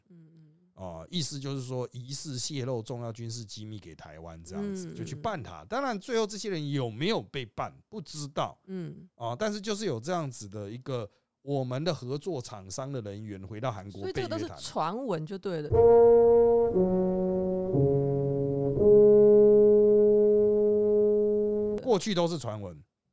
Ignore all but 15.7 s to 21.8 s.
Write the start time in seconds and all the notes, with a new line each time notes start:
15.72 A#3
16.73 F#3
17.73 C#3
18.78 G#3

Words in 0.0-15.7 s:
嗯嗯哦，意思就是说疑似泄露重要军事机密给台湾，这样子嗯就去办他。当然，最后这些人有没有被办不知道嗯，啊，但是就是有这样子的一个我们的合作厂商的人员回到韩国所以这个都是传闻就对了。